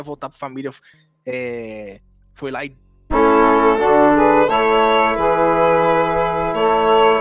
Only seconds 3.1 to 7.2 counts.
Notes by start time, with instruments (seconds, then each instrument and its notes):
3.10 bassoon A3, trombone C#4, saxophone E4, violin A4
3.78 bassoon D3, trombone D4, saxophone F#4
4.15 saxophone G#4, violin B4
4.46 bassoon A3, trombone E4, saxophone A4, violin C#5
5.15 bassoon E3, saxophone G#4, violin B4
6.53 bassoon A3, saxophone A4, violin C#5